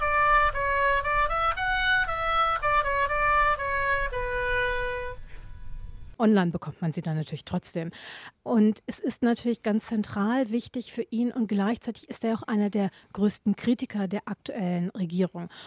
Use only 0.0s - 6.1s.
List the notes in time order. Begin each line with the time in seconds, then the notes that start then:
0.00 D5
0.53 C#5
1.03 D5
1.28 E5
1.56 F#5
2.07 E5
2.62 D5
2.83 C#5
3.08 D5
3.57 C#5
4.12 B4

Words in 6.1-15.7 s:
Online bekommt man sie dann natürlich trotzdem. Und es ist natürlich ganz zentral wichtig für ihn und gleichzeitig ist er auch einer der größten Kritiker der aktuellen Regierung.